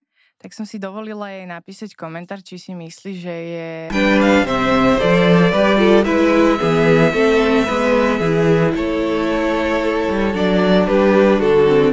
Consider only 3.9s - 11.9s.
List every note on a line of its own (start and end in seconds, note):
3.90 4.43 G3
3.90 4.46 D4
3.90 4.45 B4
3.90 4.18 G5
4.21 4.46 F5
4.43 4.96 C3
4.43 4.99 C4
4.43 5.51 C5
4.43 5.00 E5
4.99 5.52 F3
4.99 5.53 A4
4.99 6.04 D5
5.51 6.06 G3
5.51 5.77 G4
5.51 5.77 B4
5.77 6.04 F4
5.77 6.04 A4
6.04 6.59 G#3
6.04 6.58 E4
6.04 6.58 B4
6.04 8.71 E5
6.58 7.13 E3
6.58 7.11 B3
6.58 7.12 G#4
7.12 7.66 A3
7.12 7.67 C4
7.12 7.65 A4
7.65 8.19 G#3
7.65 8.21 B3
7.65 8.18 B4
8.18 8.73 E3
8.18 10.33 E4
8.18 8.72 G#4
8.74 10.08 A3
8.74 10.86 A4
8.74 10.35 C#5
10.09 10.34 G3
10.33 10.87 F#3
10.33 11.67 D4
10.33 10.87 D5
10.86 11.41 G3
10.86 11.39 G4
10.86 11.40 B4
11.39 11.93 D3
11.39 11.92 F#4
11.39 11.93 A4
11.67 11.93 C4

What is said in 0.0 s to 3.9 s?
Tak som si dovolila jej napísať komentár, či si myslí, že je